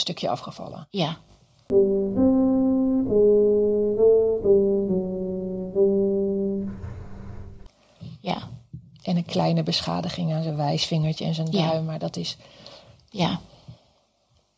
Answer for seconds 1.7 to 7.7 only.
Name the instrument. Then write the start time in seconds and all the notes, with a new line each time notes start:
tuba
1.70 G3
2.16 C4
3.08 G#3
3.97 A3
4.43 G3
4.88 F#3
5.74 G3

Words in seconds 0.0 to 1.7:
stukje afgevallen. Ja.